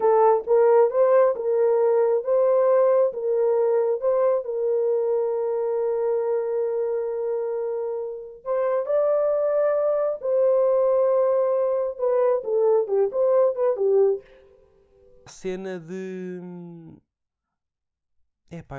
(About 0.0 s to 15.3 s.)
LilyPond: \new Staff \with { instrumentName = "horn" } { \time 4/4 \tempo 4 = 135 a'4 ais'4 c''4 ais'4~ | ais'4 c''2 ais'4~ | ais'4 c''4 ais'2~ | ais'1~ |
ais'2. c''4 | d''2. c''4~ | c''2. b'4 | a'4 g'8 c''4 b'8 g'4 | }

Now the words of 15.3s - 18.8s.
cena de. É pá,